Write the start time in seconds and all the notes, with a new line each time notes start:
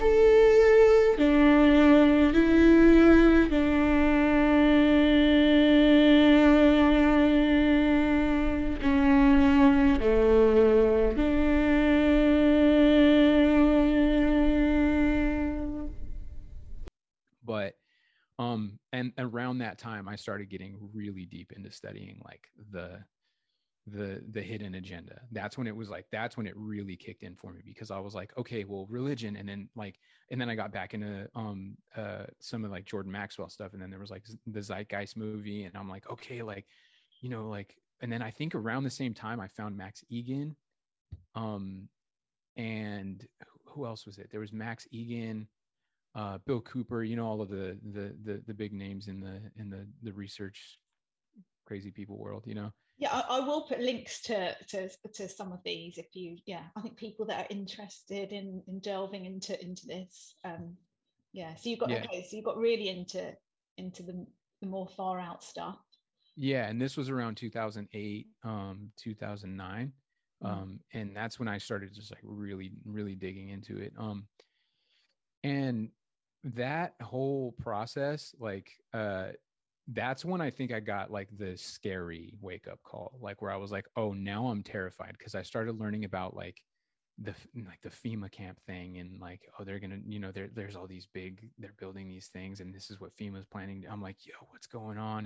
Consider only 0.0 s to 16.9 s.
0.00 A4
1.18 D4
2.33 E4
3.50 D4
8.81 C#4
9.99 A3
11.16 D4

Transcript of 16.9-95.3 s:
But um and around that time i started getting really deep into studying like the the the hidden agenda. That's when it was like that's when it really kicked in for me because i was like okay well religion and then like and then i got back into um uh some of like jordan maxwell stuff and then there was like the zeitgeist movie and i'm like okay like you know, like, and then I think around the same time I found Max Igan. Um, and who else was it? There was Max Igan, uh, Bill Cooper, you know, all of the, the, the, the big names in the, in the, the research crazy people world, you know? Yeah, I, I, will put links to, to to some of these if you. Yeah, I think people that are interested in in delving into into this. Um, yeah, so you've got yeah. okay, so you got really into into the the more far out stuff. Yeah, and this was around 2008, um, 2009. Mm-hmm. Um, and that's when I started just like really, really digging into it. Um, and that whole process, like, uh, that's when I think I got like the scary wake up call, like where I was like, oh, now I'm terrified because I started learning about like the like the FEMA camp thing and like, oh, they're gonna, you know, there there's all these big, they're building these things and this is what FEMA's planning. I'm like, yo, what's going on?